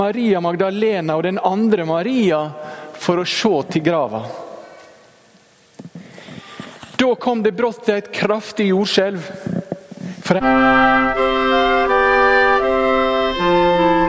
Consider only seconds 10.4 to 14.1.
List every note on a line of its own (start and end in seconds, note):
10.40 11.13 C3
10.40 11.12 C4
10.40 11.15 G4
10.40 11.50 E5
11.13 11.86 C4
11.13 13.35 G4
11.13 11.88 C5
11.50 11.87 F5
11.86 12.60 B3
11.86 12.62 D5
11.86 12.58 G5
12.58 13.34 C4
12.58 14.08 C5
12.58 13.32 E5
13.35 14.08 F3
13.35 13.72 F4
13.35 14.08 A5
13.73 14.08 E4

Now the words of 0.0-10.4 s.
Maria Magdalena og den andre Maria for å se til grava. Da kom det brått et kraftig jordskjelv. For